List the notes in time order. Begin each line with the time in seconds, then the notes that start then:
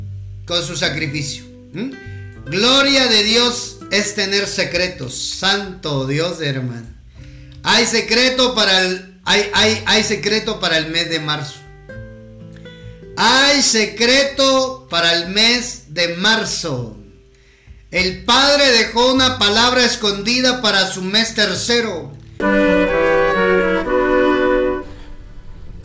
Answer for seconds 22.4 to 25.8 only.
22.40 G3 D4 B4
22.66 F#3
22.87 E3 G4 C#5
23.34 F#3 F#4 A#4
23.61 E4
23.82 B3 D4 F#4 B4